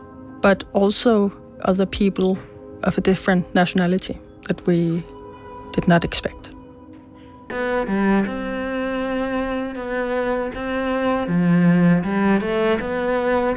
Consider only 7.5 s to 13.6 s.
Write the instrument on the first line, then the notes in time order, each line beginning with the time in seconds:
cello
7.50 B3
7.87 G3
8.26 C4
9.75 B3
10.54 C4
11.27 F3
12.04 G3
12.41 A3
12.80 B3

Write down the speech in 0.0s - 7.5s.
but also other people of a different nationality that we did not expect.